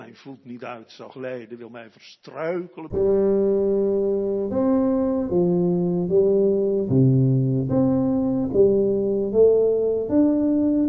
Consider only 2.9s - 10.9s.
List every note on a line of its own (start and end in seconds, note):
2.91 4.50 G3
4.50 5.30 C4
5.30 6.09 F3
6.09 6.89 G3
6.89 7.69 C3
7.69 8.49 C4
8.53 9.32 G3
9.32 10.09 A3
10.09 10.89 D4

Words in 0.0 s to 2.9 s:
mijn voet niet uit zal glijden, wil mij verstruikelen